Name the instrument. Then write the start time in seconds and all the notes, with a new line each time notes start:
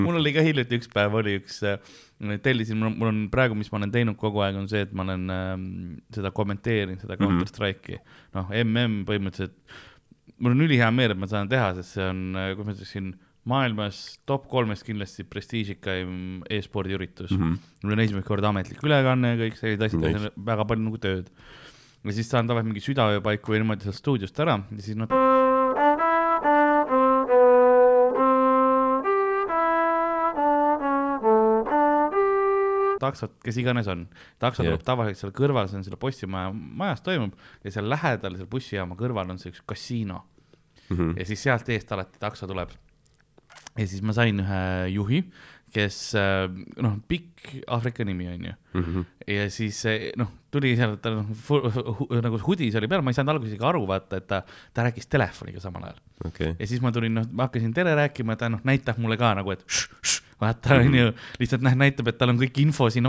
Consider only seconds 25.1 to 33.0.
trombone
25.10 C4
25.76 D4
25.98 E4
26.43 D4
26.87 C4
27.27 B3
28.16 C4
29.03 G4
29.48 E4
30.35 D4
30.79 C#4
31.20 A3
31.69 D4
32.11 G4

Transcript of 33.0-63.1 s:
taksod, kes iganes on, takso Jah. tuleb tavaliselt seal kõrval, see on selle postimaja majas toimub ja seal lähedal, seal bussijaama kõrval on see üks kasiino Mm -hmm. ja siis sealt eest alati takso tuleb. ja siis ma sain ühe juhi, kes äh, noh, pikk Aafrika nimi on ju Mm -hmm. ja siis eh, noh, tuli seal, ta noh, nagu hudis oli peal, ma ei saanud alguses isegi aru, vaata, et ta, ta rääkis telefoniga samal ajal. okei, ja siis ma tulin, noh, ma hakkasin tele rääkima, ta noh, näitab mulle ka nagu, et šš, šš, vaata, onju, lihtsalt noh, näitab, et tal on kõik info siin